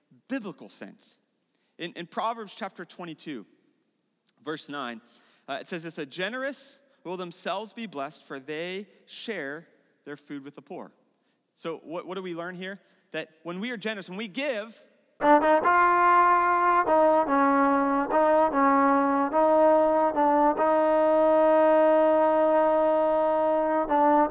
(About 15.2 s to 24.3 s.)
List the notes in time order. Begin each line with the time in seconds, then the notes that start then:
15.22 D4
15.41 D#4
15.63 F4
16.86 D#4
17.26 C#4
18.11 D#4
18.51 C#4
19.31 D#4
20.14 D4
20.57 D#4
23.88 D4